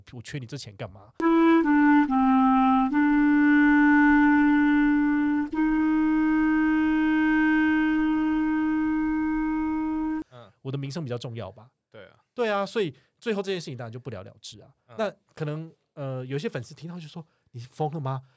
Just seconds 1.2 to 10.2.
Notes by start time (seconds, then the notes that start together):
1.20 E4
1.63 D4
2.07 C4
2.90 D4
5.52 D#4